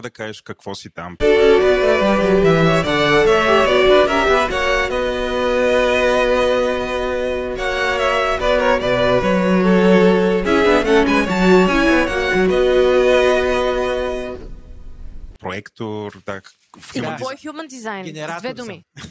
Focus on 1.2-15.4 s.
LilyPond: <<
  \new Staff \with { instrumentName = "violin" } { \time 4/4 \tempo 4 = 146 d''2. e''4 | fis''4 e''4 d''4 e''4 | fis''4 dis''2.~ | dis''2.~ dis''8 fis''8~ |
fis''8 e''4 d''8 cis''8 d''4 cis''8~ | cis''2~ cis''8 e''4 fis''8 | gis''8 a''4 gis''4 fis''4 dis''8~ | dis''1 | }
  \new Staff \with { instrumentName = "violin" } { \time 4/4 a'4 b'2~ b'8 cis''8 | d''4 cis''4. b'8 ais'8 b'8 | cis''4 b'2.~ | b'2.~ b'8 cis''8~ |
cis''4. b'8 ais'8 b'4.~ | b'8 a'2 gis'4 a'8 | b'8 cis''2. b'8~ | b'1 | }
  \new Staff \with { instrumentName = "viola" } { \time 4/4 fis'2 g'2 | a'4. g'8 fis'4 g'4 | fis'1~ | fis'1~ |
fis'1~ | fis'2~ fis'8 e'8 d'8 cis'8~ | cis'8 fis'4 e'4 fis'4.~ | fis'1 | }
  \new Staff \with { instrumentName = "cello" } { \time 4/4 d'8 cis'8 b8 a8 g8 fis8 e4 | d4 a4 b8 d'8 cis'8 b8 | ais4 b2.~ | b2.~ b8 ais8~ |
ais4. b4 b,4 fis8~ | fis2~ fis8 cis'8 b8 a8 | gis8 fis4 cis'8 b8 ais8 fis8 b8~ | b1 | }
>>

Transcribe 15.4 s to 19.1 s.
проектор, так, и какво е human design? Генератор две думи.